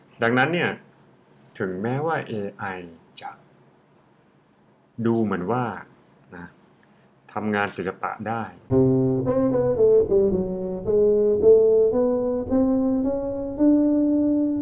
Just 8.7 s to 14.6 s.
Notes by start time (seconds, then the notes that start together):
8.70 C3
9.26 C4
9.51 B3
9.76 A3
10.09 G3
10.31 F#3
10.85 G#3
11.41 A3
11.92 B3
12.50 C4
13.03 C#4
13.57 D4